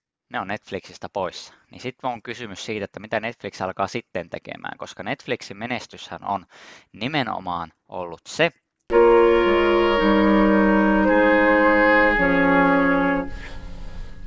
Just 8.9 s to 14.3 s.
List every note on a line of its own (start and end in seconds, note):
8.90 9.45 A#3
8.90 9.96 F4
8.90 11.07 A#4
8.90 11.04 C#5
9.45 9.99 G#3
9.96 11.09 G3
9.96 12.14 D#4
11.04 12.17 G#3
11.04 13.25 G#4
11.04 12.13 C5
12.17 13.26 F3
12.17 13.27 C#4
12.17 13.27 C#5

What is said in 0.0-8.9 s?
ne on Netflixistä poissa. Niin sitten on kysymys siitä, että mitä Netflix alkaa sitten tekemään, koska Netflixin menestyshän on nimenomaan ollut se,